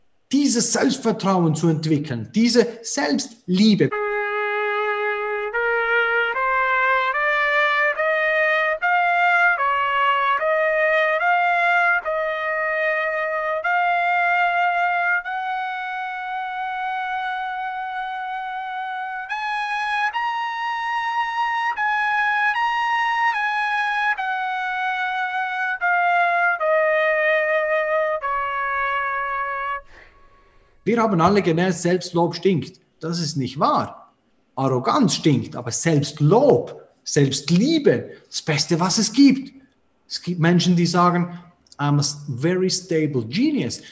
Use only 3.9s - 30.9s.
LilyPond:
\new Staff \with { instrumentName = "trumpet" } { \time 4/4 \tempo 4 = 74 gis'2 ais'4 c''4 | d''4 dis''4 f''4 cis''4 | dis''4 f''4 dis''2 | f''2 fis''2~ |
fis''2. gis''4 | ais''2 gis''4 ais''4 | gis''4 fis''2 f''4 | dis''2 cis''2 | }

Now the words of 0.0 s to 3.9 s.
dieses Selbstvertrauen zu entwickeln, diese Selbstliebe.